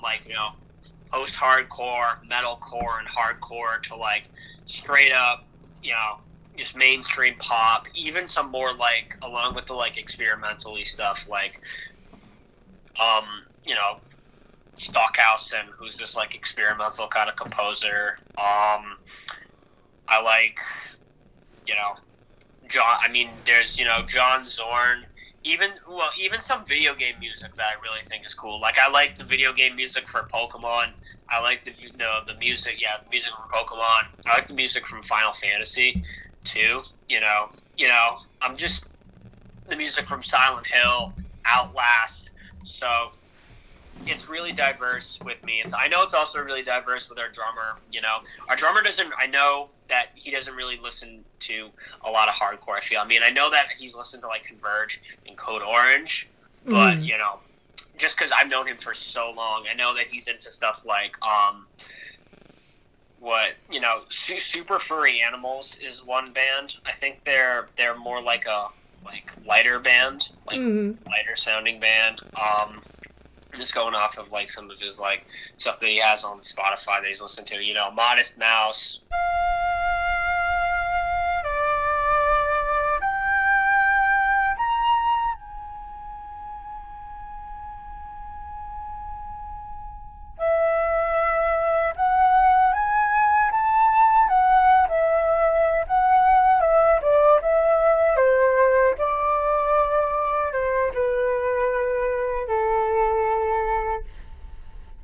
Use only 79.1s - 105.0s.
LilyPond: \new Staff \with { instrumentName = "flute" } { \time 4/4 \tempo 4 = 77 f''2. d''4~ | d''4 g''2 ais''4 | gis''1~ | gis''2~ gis''8 e''4.~ |
e''8 fis''4 gis''4 a''4 fis''8~ | fis''16 e''4~ e''16 fis''4 e''8 d''8 e''8~ | e''8 c''4 d''2 c''8 | b'2 a'2 | }